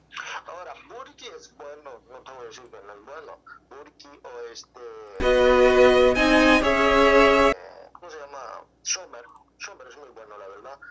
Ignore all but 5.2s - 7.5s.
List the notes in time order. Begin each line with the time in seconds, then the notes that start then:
5.20 B3 F#4 B4 D#5
6.15 C4 D#4 D#5 G#5
6.61 C#4 G#4 C#5 E5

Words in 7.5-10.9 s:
¿cómo se llama? Sommer. Sommer es muy bueno, la verdad.